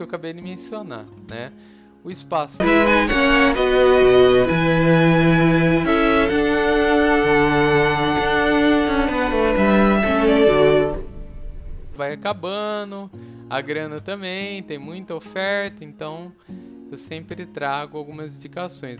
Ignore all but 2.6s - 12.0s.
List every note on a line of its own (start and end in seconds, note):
2.60 3.09 G#3
2.60 2.85 E4
2.60 3.06 B4
2.66 2.86 E5
2.86 3.09 D#4
2.86 3.07 G#5
3.06 3.57 A#3
3.06 3.54 C#4
3.06 3.52 C#5
3.06 3.53 F#5
3.54 4.01 B3
3.54 4.45 F#4
3.54 5.85 B4
3.54 4.47 D#5
4.01 4.47 B2
4.45 5.84 E3
4.45 6.30 E4
4.45 5.85 G#5
5.84 6.30 C#4
5.84 9.06 A4
5.84 6.28 E5
6.28 9.99 D4
6.28 7.23 D4
6.28 9.51 F#5
7.23 8.16 D3
8.19 8.87 D4
8.87 9.08 C#4
9.06 9.31 B3
9.06 9.99 B4
9.31 9.54 A3
9.56 10.02 G3
9.56 10.26 E5
10.02 10.46 A3
10.02 10.46 C#4
10.02 10.94 A4
10.27 10.96 D5
10.46 10.93 D3
10.46 10.92 F#4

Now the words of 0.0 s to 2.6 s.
eu acabei de mencionar, né? O espaço